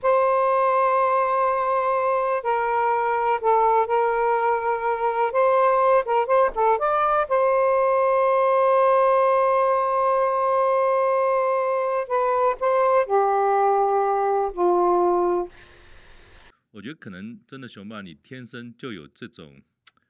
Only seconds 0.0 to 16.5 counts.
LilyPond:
\new Staff \with { instrumentName = "saxophone" } { \time 4/4 \tempo 4 = 124 c''1~ | c''4 ais'2 a'4 | ais'2. c''4~ | c''8 ais'8 c''8 a'8 d''4 c''4~ |
c''1~ | c''1~ | c''4 b'4 c''4 g'4~ | g'2 f'2 | }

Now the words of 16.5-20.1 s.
我觉得可能真的熊爸，你天生就有这种，